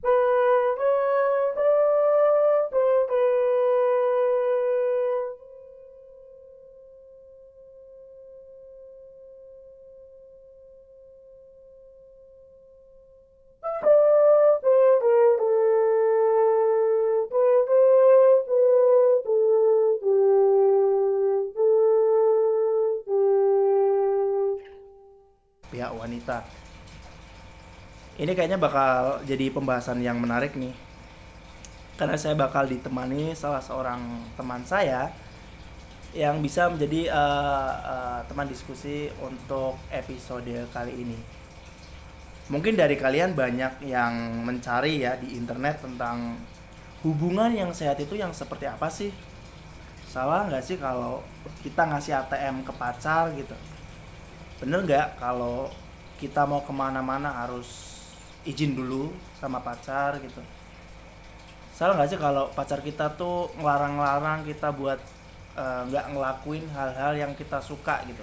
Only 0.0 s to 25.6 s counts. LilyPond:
\new Staff \with { instrumentName = "horn" } { \time 4/4 \tempo 4 = 78 b'4 cis''4 d''4. c''8 | b'2. c''4~ | c''1~ | c''1~ |
c''4.~ c''16 e''16 d''4 c''8 ais'8 | a'2~ a'8 b'8 c''4 | b'4 a'4 g'2 | a'2 g'2 | }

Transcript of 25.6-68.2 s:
pihak wanita. Ini kayaknya bakal jadi pembahasan yang menarik nih karena saya bakal ditemani salah seorang teman saya yang bisa menjadi uh, uh, teman diskusi untuk episode kali ini. Mungkin dari kalian banyak yang mencari ya di internet tentang hubungan yang sehat itu yang seperti apa sih? Salah nggak sih kalau kita ngasih ATM ke pacar gitu? Bener nggak kalau kita mau ke mana-mana harus izin dulu sama pacar gitu? salah nggak sih kalau pacar kita tuh ngelarang-larang kita buat nggak uh, ngelakuin hal-hal yang kita suka gitu.